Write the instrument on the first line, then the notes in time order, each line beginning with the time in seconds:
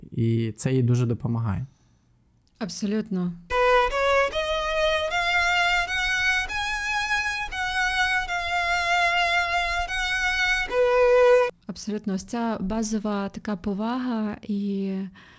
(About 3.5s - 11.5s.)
violin
3.50 B4
3.90 C#5
4.31 D#5
5.10 F5
5.87 F#5
6.48 G#5
7.51 F#5
8.27 F5
9.87 F#5
10.70 B4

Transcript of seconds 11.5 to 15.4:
Абсолютно. Ось ця базова така повага і